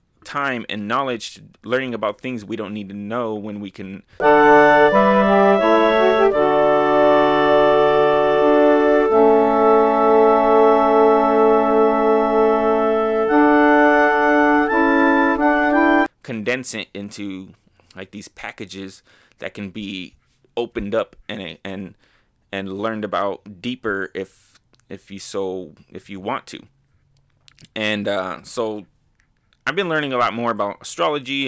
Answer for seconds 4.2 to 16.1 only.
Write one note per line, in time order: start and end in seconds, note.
4.20 4.91 D3
4.20 4.90 A4
4.20 5.57 D5
4.20 4.90 F#5
4.90 5.60 G3
4.90 5.24 B4
4.90 6.30 E5
5.24 5.58 G4
5.57 6.30 A3
5.57 5.93 E4
5.57 6.27 C#5
5.96 6.14 F#4
6.15 6.32 G4
6.30 8.40 D3
6.30 9.07 F#4
6.30 16.06 A4
6.30 9.09 D5
8.40 9.09 D4
9.07 13.28 A3
9.07 13.26 C#4
9.07 13.27 E5
13.27 14.67 D4
13.27 14.68 D4
13.27 14.67 F#5
14.67 15.36 C#4
14.67 15.38 E4
14.67 15.37 A5
15.36 16.05 D4
15.36 15.71 D4
15.36 15.71 F#5
15.71 16.06 E4
15.71 16.06 G5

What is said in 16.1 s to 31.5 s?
condense it into like these packages that can be opened up and and and learned about deeper if if you so if you want to. And uh, so I've been learning a lot more about astrology.